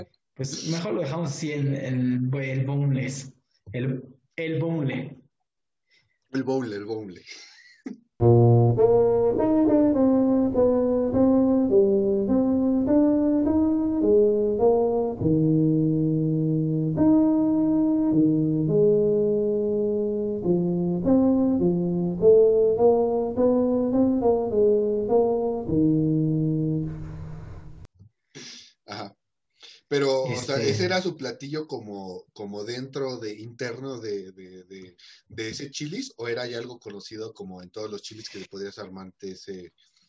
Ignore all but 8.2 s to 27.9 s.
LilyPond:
\new Staff \with { instrumentName = "tuba" } { \time 4/4 \tempo 4 = 103 ais,4 ais4 dis'8 d'8 c'4 | b4 c'4 g4 c'4 | d'4 dis'4 gis4 ais4 | dis2. dis'4~ |
dis'4 dis4 gis2~ | gis4 f4 c'4 f4 | a4 ais4 b4 c'8 ais8 | gis4 ais4 dis2 | }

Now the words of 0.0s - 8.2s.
pues mejor lo dejamos así, el, el, el boneless. El, el boneless. El bowl, el bowl.